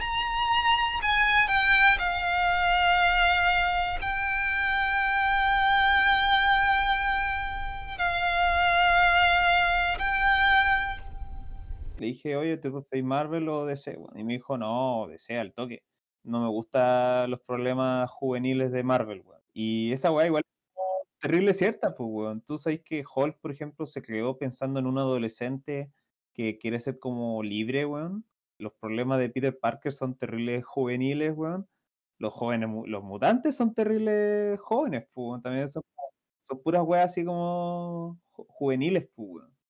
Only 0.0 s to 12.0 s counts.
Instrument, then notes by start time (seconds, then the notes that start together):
violin
0.00 A#5
1.01 G#5
1.48 G5
1.98 F5
4.01 G5
7.98 F5
9.98 G5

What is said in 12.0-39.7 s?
Le dije, oye, ¿te preferís Marvel o DC? Bueno, y me dijo, no, DC al toque. No me gustan los problemas juveniles de Marvel, weón. Y esa weá igual es terrible cierta, pues, weón. Tú sabes que Hulk, por ejemplo, se creó pensando en un adolescente que quiere ser como libre, weón. Los problemas de Peter Parker son terribles juveniles, weón. Los jóvenes, los mutantes son terribles jóvenes, pues. También son, son puras weas así como ju- juveniles, pues.